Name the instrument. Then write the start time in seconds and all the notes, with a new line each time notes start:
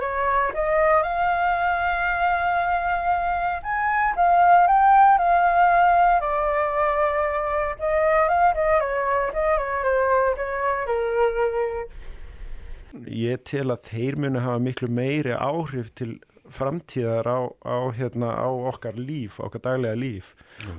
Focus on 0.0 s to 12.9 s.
flute
0.00 C#5
0.54 D#5
1.03 F5
3.62 G#5
4.16 F5
4.67 G5
5.18 F5
6.20 D5
7.79 D#5
8.28 F5
8.54 D#5
8.80 C#5
9.33 D#5
9.57 C#5
9.83 C5
10.36 C#5
10.86 A#4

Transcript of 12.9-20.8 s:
ég tel að þeir muni hafa miklu meiri áhrif til framtíðar á, á, hérna, á okkar líf, okkar daglega líf Já.